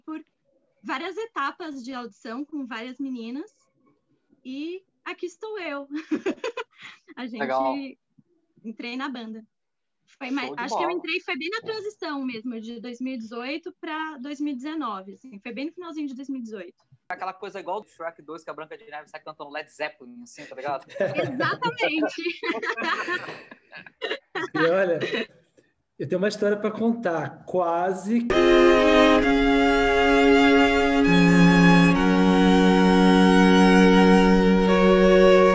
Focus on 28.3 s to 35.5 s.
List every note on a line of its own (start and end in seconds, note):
28.30 29.23 C4
28.30 28.77 F4
28.30 31.94 G#4
28.30 29.21 D#5
28.77 29.21 D#4
29.21 34.66 C#4
29.21 31.05 C#4
29.21 31.03 F5
31.03 31.95 F3
31.03 31.94 G#5
31.94 35.55 F#3
31.94 35.55 A#4
31.94 34.67 F#5
34.67 35.55 F#4
34.67 35.55 C#5